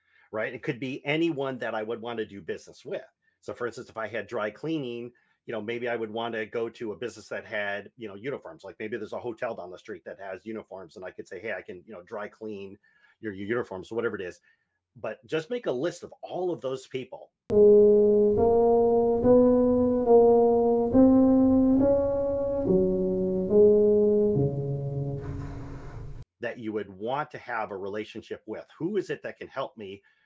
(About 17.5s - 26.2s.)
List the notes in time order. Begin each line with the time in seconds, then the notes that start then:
17.50 G#3
18.36 A#3
19.23 B3
20.05 A#3
20.92 C4
21.79 C#4
22.67 F#3
23.49 G#3
24.35 C#3